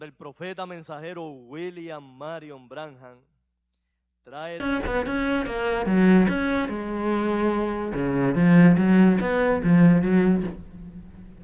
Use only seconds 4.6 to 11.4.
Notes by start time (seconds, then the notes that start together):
4.60 C#4
4.86 B3
5.06 C#4
5.45 A#3
5.85 F#3
6.28 C#4
6.68 G#3
7.93 C#3
8.35 F3
8.77 F#3
9.20 B3
9.63 F3
10.02 F#3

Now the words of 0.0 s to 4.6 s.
el profeta mensajero William Marion Branham trae